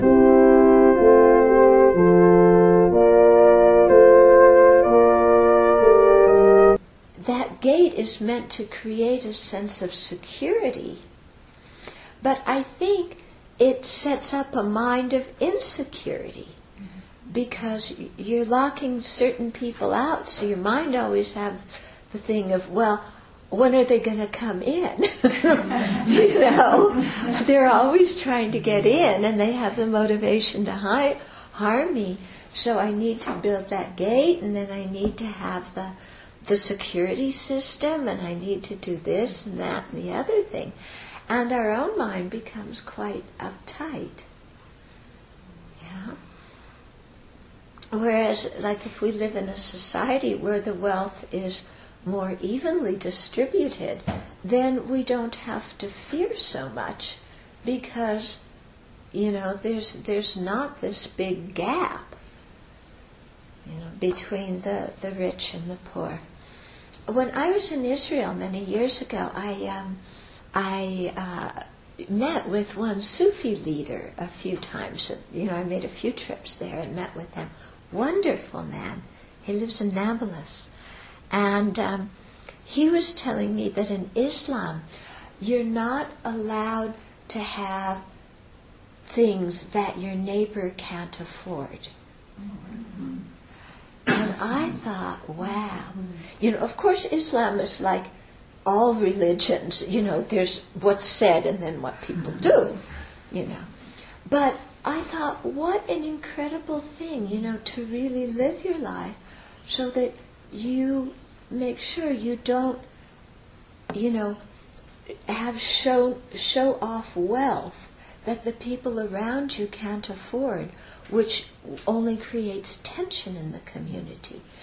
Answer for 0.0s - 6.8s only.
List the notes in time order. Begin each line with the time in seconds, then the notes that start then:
0.00 C4 E4 G4 C5
0.95 A3 C4 F4
1.46 G4
1.93 F3 F4 A4
2.90 A#3 A#4 D5
3.88 A3 C5
4.82 A#3 A#4 D5
5.80 A3 G4
6.26 G3 D#5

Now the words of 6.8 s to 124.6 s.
that gate is meant to create a sense of security. But I think it sets up a mind of insecurity because you're locking certain people out, so your mind always has the thing of, well, when are they going to come in? you know, they're always trying to get in, and they have the motivation to hide harm me. So I need to build that gate, and then I need to have the the security system, and I need to do this and that and the other thing. And our own mind becomes quite uptight. Yeah. Whereas, like if we live in a society where the wealth is more evenly distributed, then we don't have to fear so much because you know, there's there's not this big gap, you know, between the, the rich and the poor. When I was in Israel many years ago, I um, I uh, met with one Sufi leader a few times. You know, I made a few trips there and met with him. Wonderful man. He lives in Nablus, and um, he was telling me that in Islam, you're not allowed to have things that your neighbor can't afford. And I thought, wow. You know, of course, Islam is like all religions. You know, there's what's said and then what people do, you know. But I thought, what an incredible thing, you know, to really live your life so that you make sure you don't, you know, have show, show off wealth that the people around you can't afford, which only creates tension in the community.